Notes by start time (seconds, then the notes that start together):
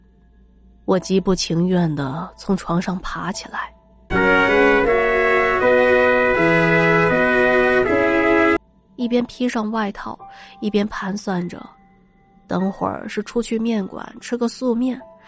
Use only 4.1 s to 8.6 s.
4.10 F#3 C#4 A#4 F#5
4.46 G#3 B4
4.83 A#3 F#4 C#5 E5
5.59 B3 B4 D#5
6.35 E3 G#4 E5
7.09 B3 F#4 D#5
7.84 C#4 E4 G#4 E5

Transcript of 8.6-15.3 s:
一边披上外套，一边盘算着，等会儿是出去面馆吃个素面。